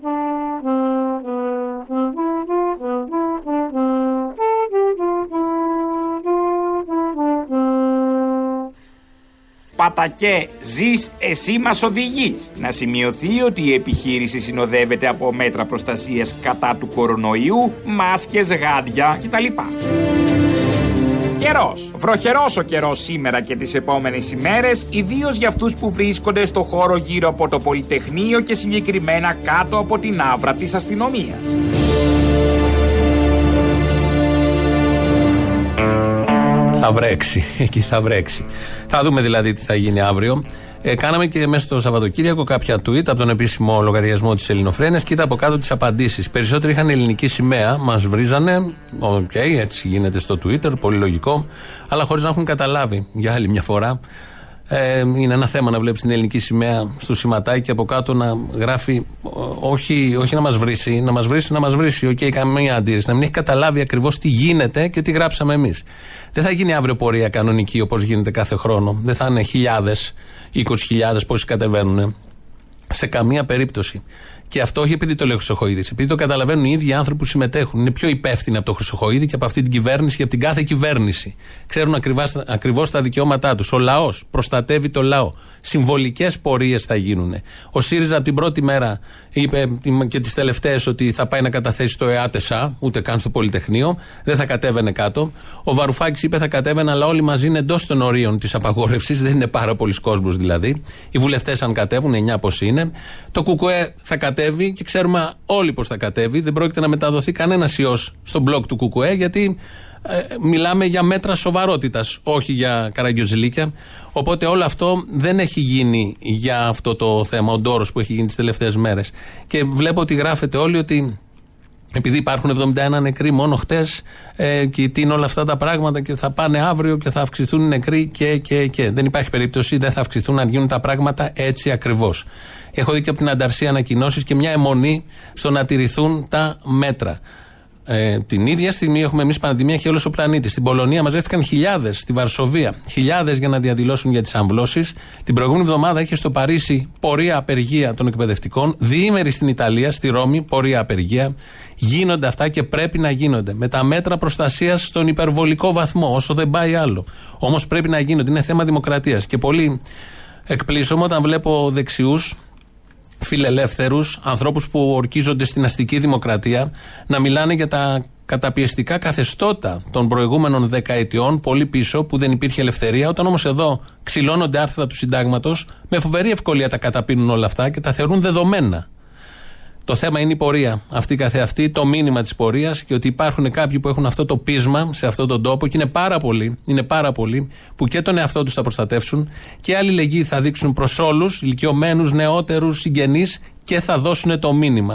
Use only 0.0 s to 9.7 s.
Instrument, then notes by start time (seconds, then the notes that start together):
saxophone
0.00 D4
0.61 C4
1.21 B3
1.87 C4
2.13 E4
2.45 F4
2.77 B3
3.08 E4
3.43 D4
3.70 C4
4.37 A4
4.68 G4
4.94 F4
5.27 E4
6.21 F4
6.84 E4
7.14 D4
7.47 C4